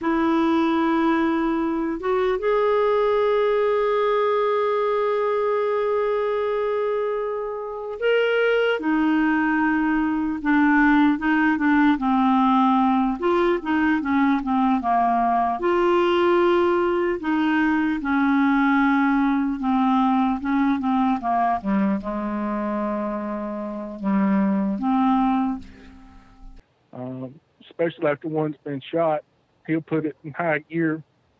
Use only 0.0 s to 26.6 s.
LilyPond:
\new Staff \with { instrumentName = "clarinet" } { \time 4/4 \tempo 4 = 75 e'2~ e'8 fis'8 gis'4~ | gis'1~ | gis'2 ais'4 dis'4~ | dis'4 d'4 dis'8 d'8 c'4~ |
c'8 f'8 dis'8 cis'8 c'8 ais4 f'8~ | f'4. dis'4 cis'4.~ | cis'8 c'4 cis'8 c'8 ais8 g8 gis8~ | gis2 g4 c'4 | }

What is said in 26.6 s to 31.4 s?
Um, especially after one's been shot, he'll put it in high gear,